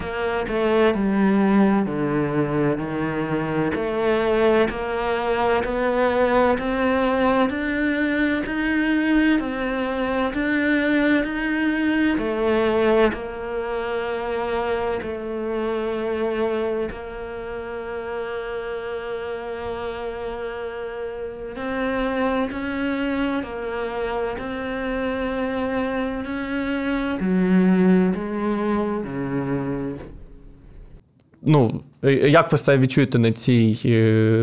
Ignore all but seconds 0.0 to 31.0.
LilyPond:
\new Staff \with { instrumentName = "cello" } { \time 4/4 \tempo 4 = 64 ais8 a8 g4 d4 dis4 | a4 ais4 b4 c'4 | d'4 dis'4 c'4 d'4 | dis'4 a4 ais2 |
a2 ais2~ | ais2. c'4 | cis'4 ais4 c'2 | cis'4 fis4 gis4 cis4 | }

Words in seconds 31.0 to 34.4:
Ну, як ви себе відчуєте на цій